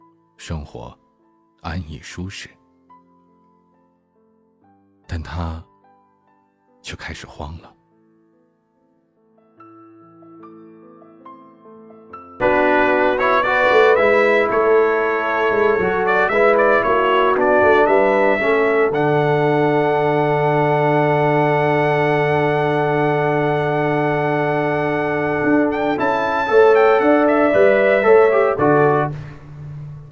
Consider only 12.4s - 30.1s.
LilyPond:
<<
  \new Staff \with { instrumentName = "trumpet" } { \time 4/4 \tempo 4 = 115 b'4. cis''8 d''4 e''4 | cis''2. d''8 e''8 | d''8 cis''4 d''4 e''4.~ | e''8 fis''2.~ fis''8~ |
fis''1~ | fis''1~ | fis''4. g''8 a''4. g''8 | fis''8 e''2~ e''8 d''4 | }
  \new Staff \with { instrumentName = "horn" } { \time 4/4 fis'2 b'2 | a'2.~ a'8 b'8~ | b'8 fis'2 b'4 a'8~ | a'1~ |
a'1~ | a'1~ | a'2. cis''4 | d''2 cis''4 a'4 | }
  \new Staff \with { instrumentName = "trombone" } { \time 4/4 d'4. e'8 fis'4 e'4~ | e'2~ e'8 fis'4 e'8~ | e'4. d'2 cis'8~ | cis'8 d'2.~ d'8~ |
d'1~ | d'1~ | d'2 e'4 a'4~ | a'4 b'4 a'8 g'8 fis'4 | }
  \new Staff \with { instrumentName = "tuba" } { \time 4/4 b2~ b8 a8 gis4 | a2 gis8 fis4 gis8~ | gis8 ais4 b8 a8 g4 a8~ | a8 d2.~ d8~ |
d1~ | d1~ | d4 d'4 cis'4 a4 | d'4 g4 a4 d4 | }
>>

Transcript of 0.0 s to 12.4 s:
生活安逸舒适。但他却开始慌了。